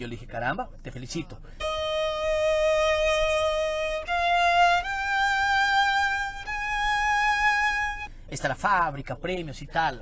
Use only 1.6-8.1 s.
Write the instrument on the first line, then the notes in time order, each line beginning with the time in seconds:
violin
1.60 D#5
4.07 F5
4.83 G5
6.45 G#5